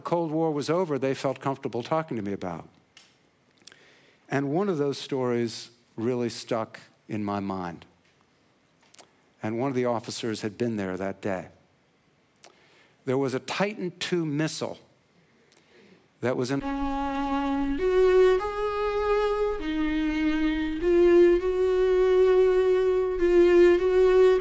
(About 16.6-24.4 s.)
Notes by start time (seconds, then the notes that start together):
16.61 C#4
17.78 F#4
18.39 G#4
19.59 D#4
20.81 F4
21.39 F#4
23.19 F4
23.78 F#4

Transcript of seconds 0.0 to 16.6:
Cold War was over, they felt comfortable talking to me about. And one of those stories really stuck in my mind. And one of the officers had been there that day. There was a Titan II missile that was in